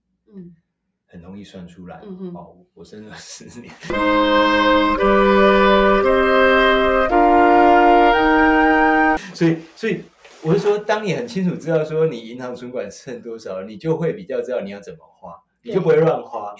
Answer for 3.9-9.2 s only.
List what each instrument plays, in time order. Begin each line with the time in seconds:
3.90 bassoon G#3, clarinet D#4, oboe C5, flute C5
4.96 bassoon G3, clarinet G4, oboe B4, flute D5
6.01 bassoon C4, oboe C5, flute D#5
7.09 bassoon D4, clarinet F4, oboe A#4, flute F5
8.13 clarinet D#4, bassoon D#4, flute G5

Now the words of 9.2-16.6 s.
所以所以我是说，当你很清楚知道说你银行存款剩多少，你就会比较知道你要怎么花，你就不会乱花你。